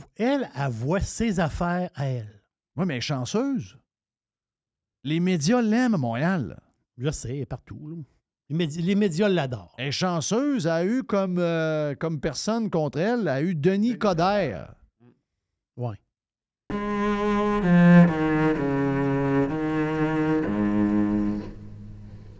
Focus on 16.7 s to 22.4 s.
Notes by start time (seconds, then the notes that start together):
16.70 G#3
17.62 F3
18.08 D#3
18.57 C#3
19.49 D#3
20.45 G#2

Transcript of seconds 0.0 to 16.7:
elle, elle voit ses affaires à elle. Oui, mais elle est chanceuse. Les médias l'aiment à Montréal. Je sais, partout. là. Les, médi- les médias l'adorent. Elle est chanceuse, a eu comme, euh, comme personne contre elle, a eu Denis Coderre. Oui.